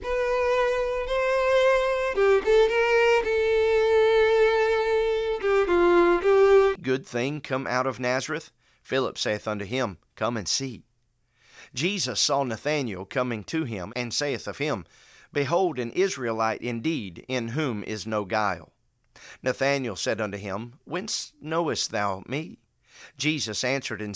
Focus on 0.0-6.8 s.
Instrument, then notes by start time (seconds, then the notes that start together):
violin
0.03 B4
1.06 C5
2.14 G4
2.44 A4
2.68 A#4
3.24 A4
5.41 G4
5.67 F4
6.22 G4